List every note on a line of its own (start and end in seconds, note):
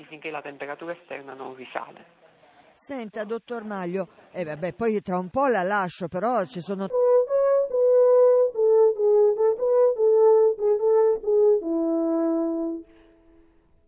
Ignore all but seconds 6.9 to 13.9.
6.90 7.27 B4
7.27 7.68 C#5
7.70 8.52 B4
8.54 8.95 A4
8.95 9.36 G#4
9.36 9.56 A4
9.58 9.95 B4
9.95 10.57 A4
10.58 10.79 G#4
10.79 11.20 A4
11.23 11.61 G#4
11.61 12.84 E4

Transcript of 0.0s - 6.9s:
finché la temperatura esterna non risale. Senta, dottor Maglio, eh, vabbè, poi tra un po' la lascio, però ci sono